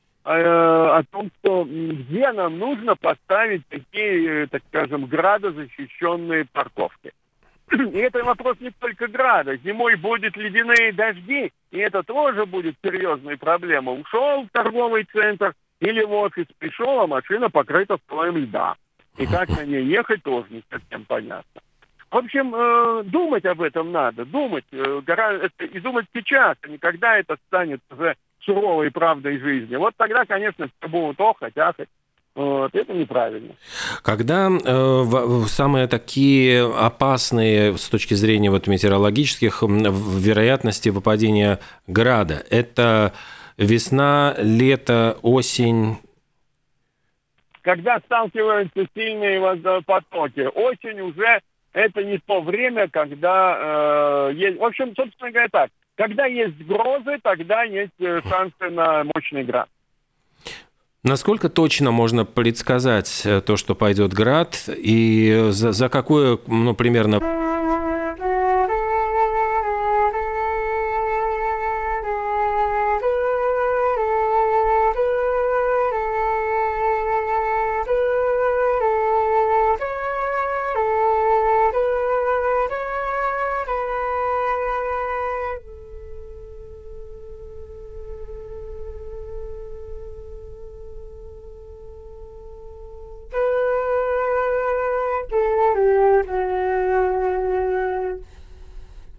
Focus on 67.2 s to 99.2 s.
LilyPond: \new Staff \with { instrumentName = "flute" } { \time 4/4 \tempo 4 = 62 e'4 fis'8 a'4 gis'8 a'4~ | a'4 gis'4 b'4 a'4 | b'4 a'2 b'4 | a'4 cis''4 a'4 b'4 |
cis''4 b'2 a'4~ | a'1~ | a'2. b'4~ | b'4 a'8 g'8 fis'2 | }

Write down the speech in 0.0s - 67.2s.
э, о том, что где нам нужно поставить такие, э, так скажем, градозащищенные парковки. И это вопрос не только града. Зимой будут ледяные дожди, и это тоже будет серьезной проблемой. Ушел в торговый центр, или в офис пришел, а машина покрыта слоем льда. И как на ней ехать, тоже не совсем понятно. В общем, э, думать об этом надо, думать, э, и думать сейчас, а не когда это станет уже суровой правдой жизни. Вот тогда, конечно, все будут охать, ахать. Вот, это неправильно. Когда э, самые такие опасные с точки зрения вот, метеорологических вероятности выпадения града, это весна, лето, осень? Когда сталкиваются сильные потоки. Осень уже это не то время, когда э, есть... В общем, собственно говоря, так. Когда есть грозы, тогда есть э, шансы на мощный град. Насколько точно можно предсказать э, то, что пойдет град, и за, за какое ну, примерно